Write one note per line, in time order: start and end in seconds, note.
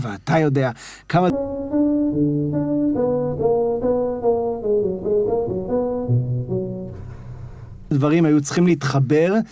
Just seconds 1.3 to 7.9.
1.30 1.70 C#4
1.70 2.12 D4
2.12 2.52 D3
2.52 2.94 D4
2.95 3.36 B3
3.39 3.80 A#3
3.81 4.21 B3
4.21 4.62 A#3
4.62 4.82 G#3
4.82 5.03 F#3
5.04 5.25 G#3
5.27 5.47 A#3
5.48 5.68 F#3
5.68 6.07 B3
6.07 6.48 B2
6.48 6.90 F#3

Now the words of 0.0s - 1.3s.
ואתה יודע כמה